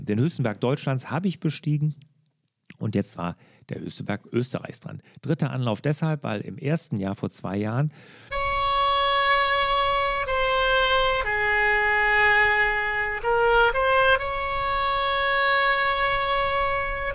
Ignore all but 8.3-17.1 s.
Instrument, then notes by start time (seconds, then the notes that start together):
oboe
8.30 C#5
10.26 C5
11.24 G#4
13.23 A#4
13.73 C5
14.18 C#5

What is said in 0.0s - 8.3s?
Den höchsten Berg Deutschlands habe ich bestiegen, und jetzt war der höchste Berg Österreichs dran. Dritter Anlauf deshalb, weil im ersten Jahr vor zwei Jahren